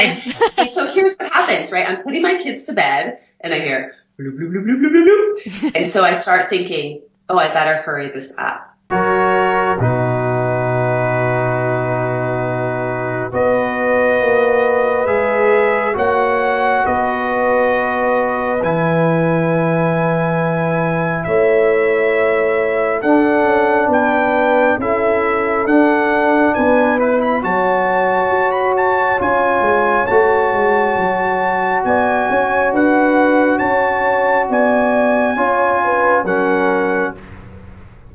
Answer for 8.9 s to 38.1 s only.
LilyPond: <<
  \new Staff \with { instrumentName = "trumpet" } { \time 4/4 \tempo 4 = 68 cis''4 b'2.~ | b'4 dis''2 e''4 | fis''4 dis''2 gis''4~ | gis''2 e''2 |
fis''4 g''4 e''4 fis''4 | gis''8 b'16 b''16 a''4~ a''16 b''16 a''8 gis''4 | a''2 gis''4 fis''4 | a''4 gis''2 fis''4 | }
  \new Staff \with { instrumentName = "horn" } { \time 4/4 ais'4 fis'2.~ | fis'4 b'2. | cis''4 b'2.~ | b'2 cis''2 |
a'4 b'4 a'2 | b'4 cis''2.~ | cis''2 d''8 cis''8 b'4 | cis''4 d''4 cis''8 b'8 ais'4 | }
  \new Staff \with { instrumentName = "trombone" } { \time 4/4 fis'4 dis'2.~ | dis'4 fis'2 gis'4 | fis'2. e'4~ | e'1 |
d'2 e'4 d'4~ | d'8 e'8 fis'2 f'4 | fis'1~ | fis'2 f'4 cis'4 | }
  \new Staff \with { instrumentName = "tuba" } { \time 4/4 fis4 b,2.~ | b,4 b4 ais4 gis4 | ais4 b2 e4~ | e2 a2 |
d'8 cis'8 b4 cis'4 d'4 | b4 fis4 fis'4 cis'8 gis8 | a8 gis8 fis4 b8 cis'8 d'4 | cis'4 b4 cis'4 fis4 | }
>>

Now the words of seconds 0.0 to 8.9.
And, and, so here's what happens, right? I'm putting my kids to bed, and I hear bloop, bloop, bloop, bloop, bloop, bloop. and so I start thinking, oh, I better hurry this up.